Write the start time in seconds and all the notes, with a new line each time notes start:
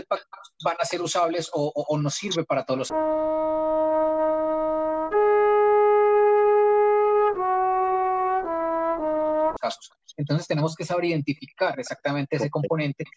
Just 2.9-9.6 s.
2.90 D#4
5.11 G#4
7.34 F#4
8.44 E4
8.98 D#4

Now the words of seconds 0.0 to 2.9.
Jetpack van a ser usables o, o, no sirve para todos los